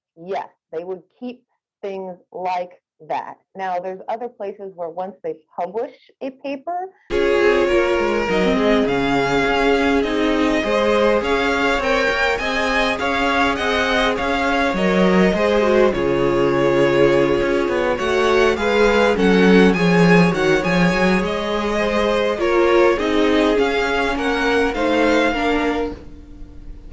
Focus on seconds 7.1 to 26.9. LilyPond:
<<
  \new Staff \with { instrumentName = "violin" } { \time 4/4 \tempo 4 = 102 cis''2 dis''4 f''4~ | f''4 dis''2 f''4 | g''4 gis''4 f''4 fis''4 | f''4 dis''2 cis''4~ |
cis''2~ cis''8 fis''4 f''8~ | f''8 fis''4 gis''4 fis''8 gis''4 | dis''2 cis''4 dis''4 | f''4 fis''4 f''2 | }
  \new Staff \with { instrumentName = "violin" } { \time 4/4 gis'4 ais'4. gis'4.~ | gis'2 c''4 cis''4~ | cis''4 dis''4 cis''4 dis''4 | cis''2 c''4 gis'4~ |
gis'2~ gis'8 cis''4 b'8~ | b'8 a'4 cis''2~ cis''8~ | cis''4 c''4 ais'4 gis'4~ | gis'4 ais'4 c''4 ais'4 | }
  \new Staff \with { instrumentName = "viola" } { \time 4/4 f'2 dis'16 c'8. cis'4~ | cis'4 dis'4 gis'2 | ais'4 gis'2.~ | gis'4 ais'4 gis'8 fis'8 f'4~ |
f'2~ f'8 fis'4 gis'8~ | gis'8 cis'4 gis'4 fis'8 gis'4~ | gis'2 f'4 dis'4 | cis'2 dis'4 d'4 | }
  \new Staff \with { instrumentName = "cello" } { \time 4/4 cis'8 c'8 ais8 gis8 fis8 gis8 cis4 | cis'4 c'4 gis4 cis'4 | c'8 ais8 c'4 cis'4 c'4 | cis'4 fis4 gis4 cis4~ |
cis4. cis'8 b8 a4 gis8~ | gis8 fis4 f4 dis8 f8 fis8 | gis2 ais4 c'4 | cis'4 ais4 a4 ais4 | }
>>